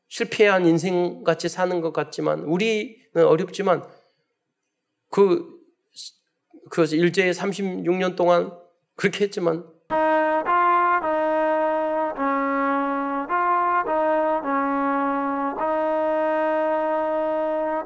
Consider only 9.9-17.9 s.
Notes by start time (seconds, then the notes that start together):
9.90 D#4
10.46 F4
11.02 D#4
12.15 C#4
13.28 F4
13.86 D#4
14.42 C#4
15.59 D#4